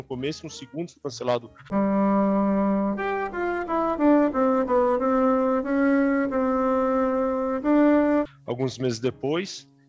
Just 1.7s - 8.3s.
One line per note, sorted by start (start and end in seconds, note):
1.70 2.96 G3
2.96 3.29 G4
3.32 3.65 F4
3.67 3.97 E4
3.97 4.30 D4
4.33 4.66 C4
4.66 4.98 B3
4.98 5.63 C4
5.63 6.29 C#4
6.29 7.61 C4
7.62 8.25 D4